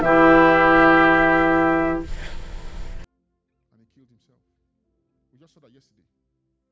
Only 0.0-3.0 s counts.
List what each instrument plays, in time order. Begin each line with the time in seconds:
0.00 bassoon E3, clarinet E4, oboe G4, flute E5